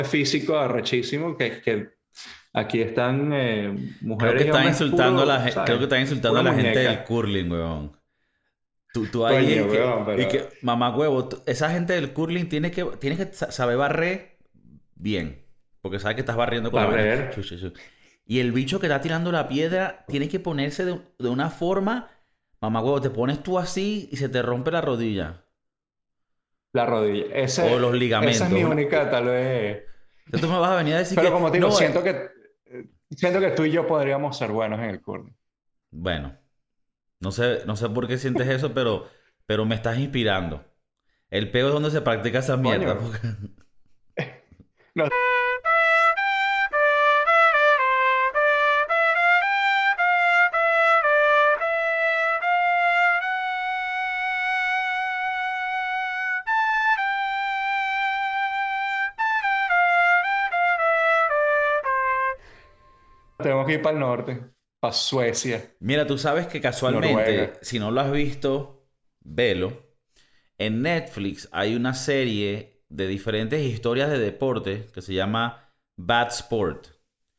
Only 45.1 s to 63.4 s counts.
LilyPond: \new Staff \with { instrumentName = "trumpet" } { \time 4/4 \tempo 4 = 111 b'4 e''4 g''4 d''4 | e''8 d''8 c''4 d''4 e''8 f''8 | g''4 f''4 e''4 d''4 | e''4. f''4. fis''4~ |
fis''1~ | fis''4 a''4 g''2~ | g''2 a''8 g''8 f''4 | g''8 f''8 e''4 d''4 c''4 | }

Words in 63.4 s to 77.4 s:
tenemos que ir para el norte, para Suecia. Mira, tú sabes que casualmente, Noruega. si no lo has visto, velo. En Netflix hay una serie de diferentes historias de deporte que se llama Bad Sport.